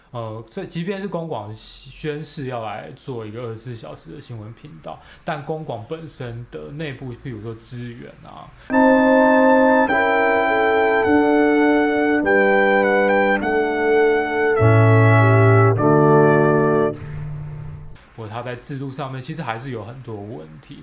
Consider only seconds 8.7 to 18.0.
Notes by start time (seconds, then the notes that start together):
8.70 C4 D#4 C5 A5
9.86 C#4 E4 A#4 G5
10.47 A4
11.03 D4 F#5
12.22 G3 B4 G5
12.83 F#5
13.08 G5
13.40 A3 A4 F#5
14.56 A2 C#4 E5
15.19 G4
15.76 D3 A3 F#4 D5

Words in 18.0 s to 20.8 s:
或者它在制度上面，其实还是有很多问题。